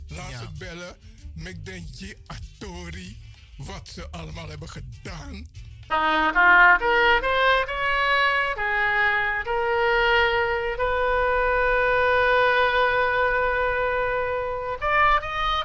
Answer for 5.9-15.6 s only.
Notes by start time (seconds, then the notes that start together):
5.90 D#4
6.34 F4
6.80 A#4
7.22 C5
7.67 C#5
8.56 G#4
9.45 A#4
10.78 B4
14.81 D5
15.21 D#5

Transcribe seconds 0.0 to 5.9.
Laat Ja. ze bellen. Met Denji Atori. Wat ze allemaal hebben gedaan.